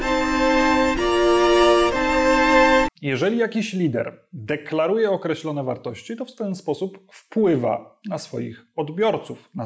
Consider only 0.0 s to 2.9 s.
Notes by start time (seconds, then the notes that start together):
0.00 C4 D#4 C5 A5
0.96 A#3 F4 D5 A#5
1.90 C4 D#4 C5 A5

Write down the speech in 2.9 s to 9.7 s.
Jeżeli jakiś lider deklaruje określone wartości, to w ten sposób wpływa na swoich odbiorców, na